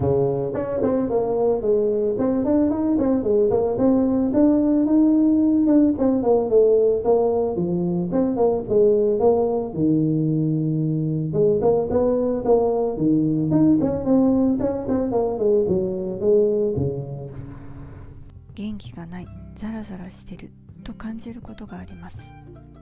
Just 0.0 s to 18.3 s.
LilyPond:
\new Staff \with { instrumentName = "tuba" } { \time 4/4 \tempo 4 = 111 cis4 cis'8 c'8 ais4 gis4 | c'8 d'8 dis'8 c'8 gis8 ais8 c'4 | d'4 dis'4. d'8 c'8 ais8 | a4 ais4 f4 c'8 ais8 |
gis4 ais4 dis2~ | dis4 gis8 ais8 b4 ais4 | dis4 dis'8 cis'8 c'4 cis'8 c'8 | ais8 gis8 fis4 gis4 cis4 | }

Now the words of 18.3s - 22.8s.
元気がないザラザラしてると感じることがあります。